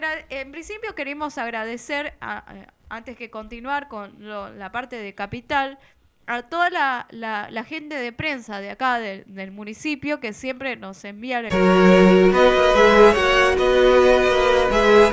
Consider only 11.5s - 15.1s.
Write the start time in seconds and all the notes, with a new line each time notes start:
11.50 F#3 F#4 A#4 C#5
12.32 B3 B4 D#5
12.53 A#3
12.74 G#3 G#4 E5
13.11 A#3 F#4 C#5 F#5
13.57 B3 B4 D#5
14.27 A#3
14.70 G#3 G#4 E5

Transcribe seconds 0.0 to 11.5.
en principio queremos agradecer a, antes que continuar con la parte de capital, a toda la, gente de prensa de acá del municipio que siempre nos envía la